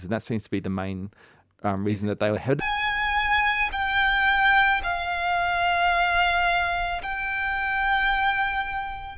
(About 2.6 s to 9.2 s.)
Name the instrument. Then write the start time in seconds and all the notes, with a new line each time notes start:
violin
2.60 G#5
3.72 G5
4.83 F5
7.02 G5